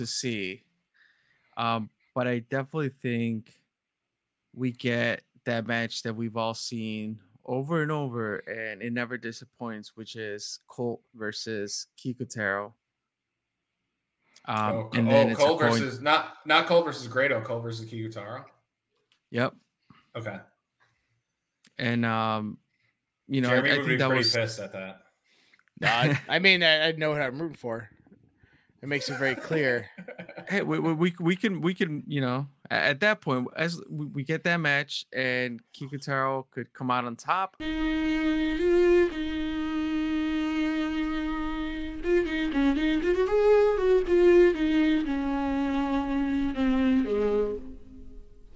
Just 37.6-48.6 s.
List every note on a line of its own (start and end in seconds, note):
37.60 38.59 D#4
38.59 39.09 F4
39.11 42.00 D#4
42.03 42.25 F4
42.25 42.50 D#4
42.53 42.76 C#4
42.76 43.01 D#4
43.02 43.15 F4
43.15 43.27 F#4
43.27 43.77 G#4
43.77 44.03 F#4
44.07 44.54 F4
44.54 45.04 D#4
45.05 46.54 C#4
46.54 47.05 C4
47.05 47.55 G#3